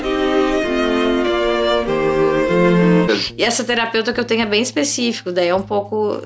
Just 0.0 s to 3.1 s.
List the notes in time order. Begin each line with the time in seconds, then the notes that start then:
0.00 C4 D#4 G4 D#5
0.62 A3 C4 F4
1.23 A#3 D5
1.84 D#3 G4 C5
2.47 F3 A3 F4
2.79 D#4